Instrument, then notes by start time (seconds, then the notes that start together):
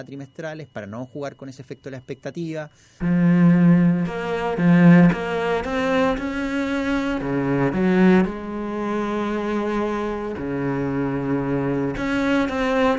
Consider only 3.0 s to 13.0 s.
cello
3.01 F3
4.06 A#3
4.57 F3
5.12 A#3
5.64 C4
6.17 C#4
7.20 C#3
7.72 F#3
8.24 G#3
10.37 C#3
11.97 C#4
12.48 C4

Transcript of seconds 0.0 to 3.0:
trimestrales para no jugar con ese efecto de la expectativa.